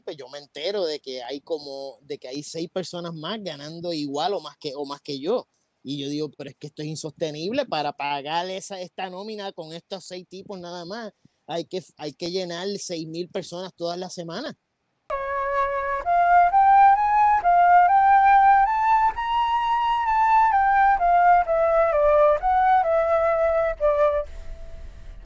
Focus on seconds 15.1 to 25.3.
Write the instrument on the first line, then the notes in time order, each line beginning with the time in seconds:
flute
15.10 C#5
16.04 F5
16.51 G5
16.95 G#5
17.42 F5
17.88 G5
18.65 A5
19.16 A#5
20.06 A5
20.52 G5
20.98 F5
21.46 E5
21.92 D5
22.40 F#5
22.83 E5
23.79 D5